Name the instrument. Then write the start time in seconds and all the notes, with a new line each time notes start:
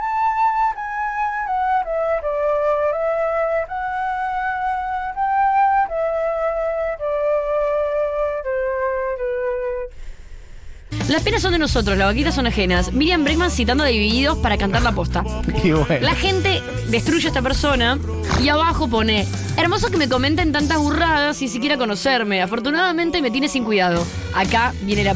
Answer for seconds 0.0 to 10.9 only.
flute
0.00 A5
0.75 G#5
1.46 F#5
1.84 E5
2.22 D5
2.92 E5
3.68 F#5
5.14 G5
5.88 E5
6.98 D5
8.43 C5
9.17 B4